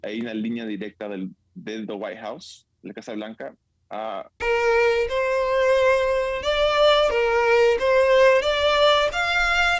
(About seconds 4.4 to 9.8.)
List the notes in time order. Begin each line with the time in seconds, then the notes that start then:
4.40 A#4
5.09 C5
6.42 D5
7.10 A#4
7.79 C5
8.41 D5
9.12 F5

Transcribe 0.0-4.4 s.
hay una línea directa del, del the White House, la Casa Blanca, a